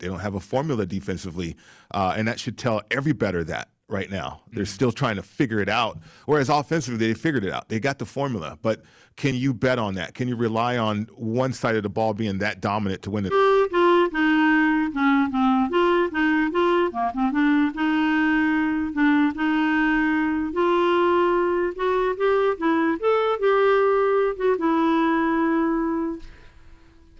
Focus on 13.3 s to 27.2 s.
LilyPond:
\new Staff \with { instrumentName = "clarinet" } { \time 4/4 \tempo 4 = 149 g'4 f'4 dis'2 | cis'4 c'4 f'4 dis'4 | f'4 ais8 c'8 d'4 dis'4~ | dis'2 d'4 dis'4~ |
dis'2 f'2~ | f'4 fis'4 g'4 e'4 | a'4 g'2~ g'8 fis'8 | e'1 | }